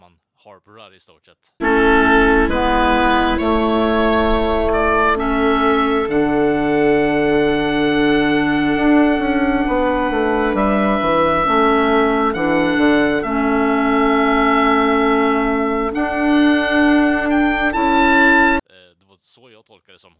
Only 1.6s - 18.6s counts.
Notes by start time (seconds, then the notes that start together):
1.60 A3 C#4 E4 A4
2.47 G#3 B3 B4
3.37 A3 C#5
4.72 D5
5.15 C#4 A4 E5
6.07 D3 D4 F#5
8.76 D4
9.19 C#4
9.66 B3 B4
10.10 A3
10.53 G3 E5
11.01 E3
11.44 A3 C#4 A4
12.33 E3 D4 F#5
12.77 D3
13.22 A3 C#4 E5
15.92 D4 F#5
17.30 G5
17.72 C#4 E4 A5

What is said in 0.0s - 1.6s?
han harborar i stort sett.